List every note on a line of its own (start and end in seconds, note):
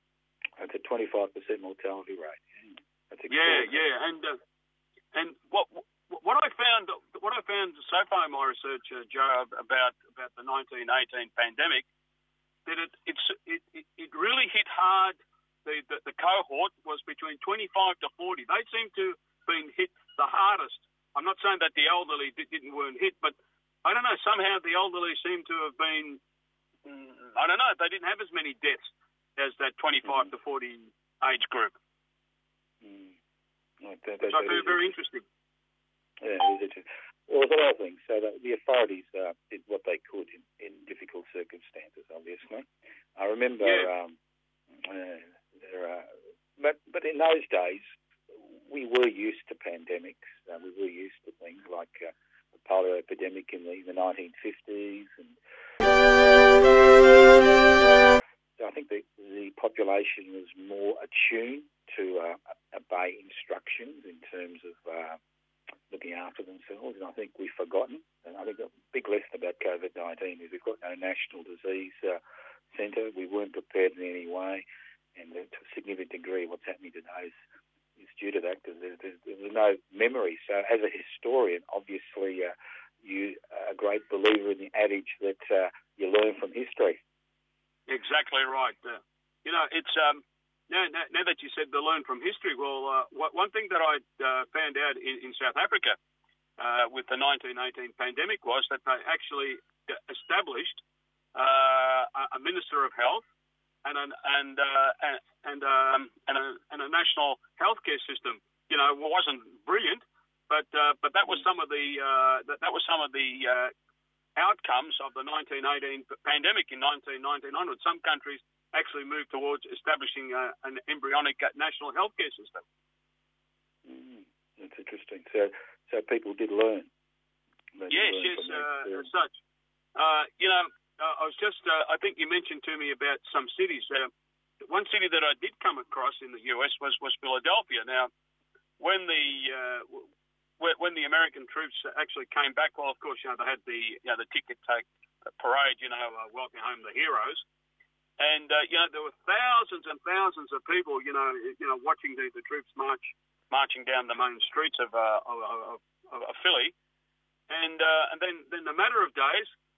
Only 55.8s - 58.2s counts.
55.80 56.62 B3
55.80 58.20 G4
55.80 56.62 D5
55.80 56.60 G5
56.62 57.81 C4
56.62 57.42 C5
56.62 57.02 E5
57.02 57.40 F5
57.40 58.20 D5
57.40 58.20 G5
57.81 58.20 B3